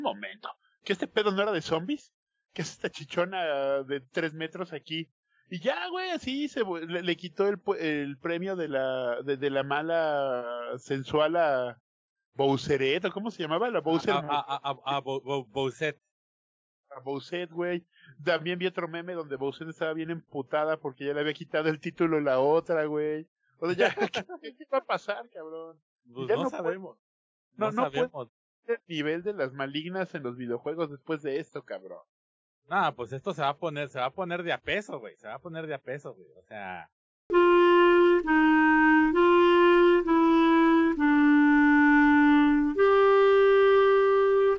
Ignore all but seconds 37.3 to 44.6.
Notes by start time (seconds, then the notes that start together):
37.30 F4
38.23 D#4
39.12 F4
40.03 E4
40.96 D4
42.75 G4